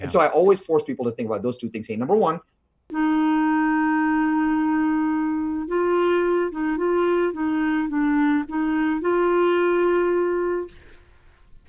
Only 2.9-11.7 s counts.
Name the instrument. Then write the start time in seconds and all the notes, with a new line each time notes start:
clarinet
2.90 D#4
5.68 F4
6.51 D#4
6.77 F4
7.32 D#4
7.88 D4
8.48 D#4
9.01 F4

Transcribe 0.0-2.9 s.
And so I always force people to think about those two things. Hey, number one,